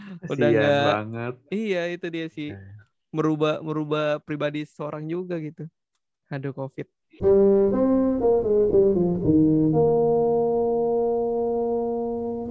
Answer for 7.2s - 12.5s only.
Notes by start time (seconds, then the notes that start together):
7.21 G3
7.72 C4
8.20 A#3
8.43 G#3
8.71 G3
8.94 F3
9.24 D#3
9.72 A#3